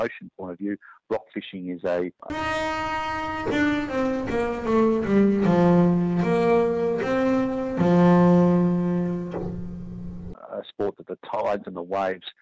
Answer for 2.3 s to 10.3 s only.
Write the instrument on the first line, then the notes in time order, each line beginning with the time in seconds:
double bass
2.30 D#4
3.51 D4
3.88 C4
4.29 A#3
4.65 A3
5.05 G3
5.45 F3
6.22 A#3
7.01 C4
7.78 F3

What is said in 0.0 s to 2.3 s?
ocean point of view, rock fishing is a,